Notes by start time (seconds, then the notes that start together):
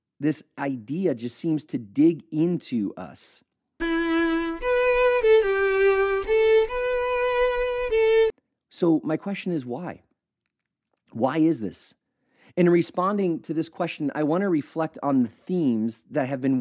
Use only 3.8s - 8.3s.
3.80 E4
4.61 B4
5.22 A4
5.42 G4
6.26 A4
6.68 B4
7.90 A4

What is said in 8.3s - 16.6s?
So, my question is why? Why is this? In responding to this question, I want to reflect on the themes that have been